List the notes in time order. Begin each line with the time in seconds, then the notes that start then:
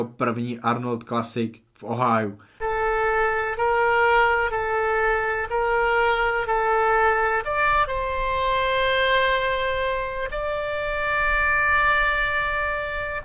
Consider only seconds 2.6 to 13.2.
2.60 A4
3.57 A#4
4.50 A4
5.50 A#4
6.47 A4
7.45 D5
7.87 C5
10.31 D5